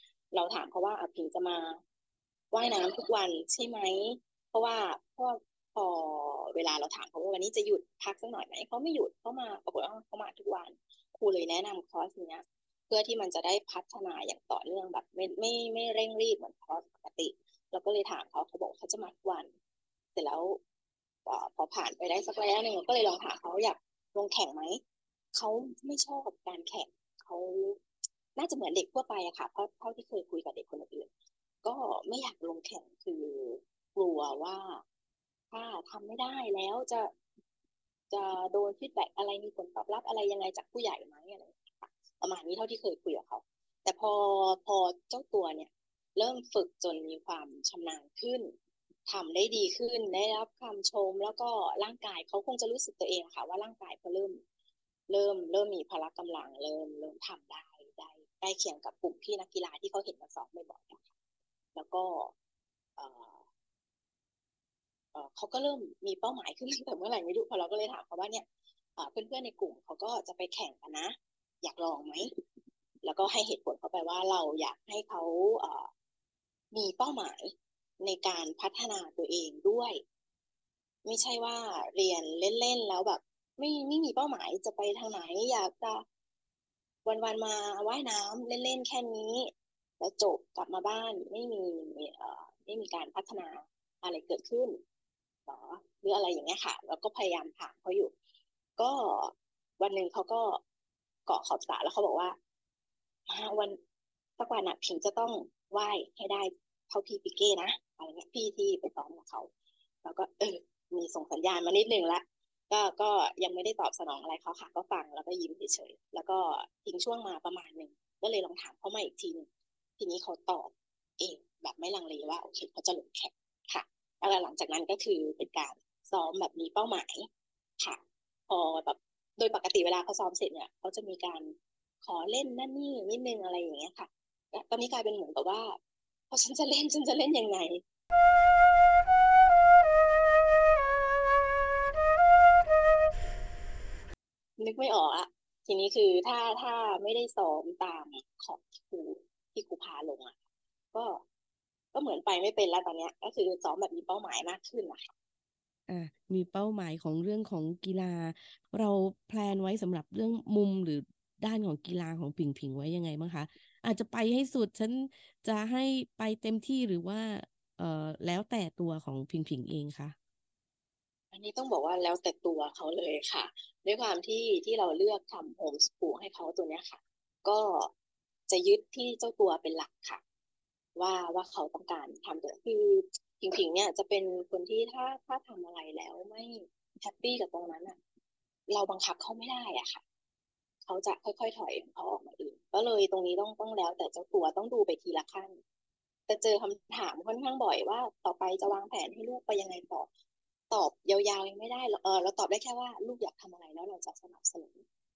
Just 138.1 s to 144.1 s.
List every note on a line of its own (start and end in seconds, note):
138.10 139.04 F5
139.04 139.49 F#5
139.49 139.82 F5
139.82 140.76 D#5
140.76 141.93 C#5
141.93 142.17 D#5
142.17 142.63 F5
142.66 143.13 D#5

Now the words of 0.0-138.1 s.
เราถามเขาว่าพิงจะมาว่ายน้ำทุกวันใช่ไหมเพราะว่าพราพอเวลาเราถามเขาว่าวันนี้จะหยุดพักสักหน่อยไหมเขาไม่หยุดเขามาปรากฏว่าเขามาทุกวันครูเลยแนะนำคอร์สเนี้ยเพื่อที่มันจะได้พัฒนาอย่างต่อเนื่องแบบ ไม่ไม่ไม่เร่งรีบเหมือนคอร์สปกติเราก็เลยถามเขาเขาบอกเขาจะมาทุกวันเสร็จแล้วพอผ่านไปได้สักระยะหนึ่งก็เลยลองถามเขาอยากลงแข่งไหมเขาไม่ชอบการแข่งเขาน่าจะเหมือนเด็กทั่วไปอะค่ะเพราะเท่าที่เคยคุยกับเด็กคนอื่นก็ไม่อยากลงแข่งคือกลัวว่าถ้าทำไม่ได้แล้วจะจะโดนฟีดแบ็อะไรมีผลตอบรับอะไรยังไงจากผู้ใหญ่ไหมอะไรประมาณนี้เท่าที่เคยคุยกับเขาแต่พอพอเจ้าตัวเนี่ยเริ่มฝึกจนมีความชำนาญขึ้นทำได้ดีขึ้นได้รับคำชม แล้วก็ร่างกายเขาคงจะรู้สึกตัวเองค่ะ ว่าร่างกายเขาเริ่มเริ่มเริ่มมีพละกำลัง เริ่มเริ่มทำได้ได้ใกล้เคียงกับกลุ่มพี่นักกีฬาที่เขาเห็นมาซ้อมบ่อยๆค่ะแล้วก็เออเออเขาก็เริ่มมีเป้าหมายขึ้นแต่เมื่อไหร่ไม่รู้พอเราก็เลยถามเขาว่าเนี่ยเพื่อนๆในกลุ่มเขาก็จะไปแข่งกันนะอยากลองไหมแล้วก็ให้เหตุผลเขาไปว่าเราอยากให้เขามีเป้าหมายในการพัฒนาตัวเองด้วยไม่ใช่ว่าเรียนเล่นๆแล้วแบบไม่ไม่มีเป้าหมายจะไปทางไหนอยากจะวันๆมาว่ายน้ำเล่นๆแค่นี้แล้วจบกลับมาบ้านไม่มีเอ่อไม่มีการพัฒนาอะไรเกิดขึ้นหรอหรืออะไรอย่างเงี้ยค่ะ แล้วก็พยายามถามเขาอยู่ก็วันหนึ่งเขาก็เกาะขอบสระแล้วเขาบอกว่าวันสักวันอะพิงจะต้องไหว้ให้ได้เท่าพี่ปิเก้นะอะไรเงี้ยพี่ที่ไปซ้อมกับเขาแล้วก็เออมีส่งสัญญาณมานิดนึงละก็ก็ยังไม่ได้ตอบสนองอะไรเขาค่ะ ก็ฟังแล้วก็ยิ้มเฉยๆแล้วก็ทิ้งช่วงมาประมาณหนึ่งก็เลยลองถามเขามาอีกทีนึงทีนี้เขาตอบเองแบบไม่ลังเลว่าโอเคเขาจะลงแข่งค่ะแล้วหลังจากนั้นก็คือเป็นการซ้อมแบบมีเป้าหมายค่ะพอแบบโดยปกติเวลาเขาซ้อมเสร็จเนี่ยเขาจะมีการขอเล่นนั่นนี่นิดนึงอะไรอย่างเงี้ยค่ะตอนนี้กลายเป็นเหมือนกับว่าพอฉันจะเล่นฉันจะเล่นยังไง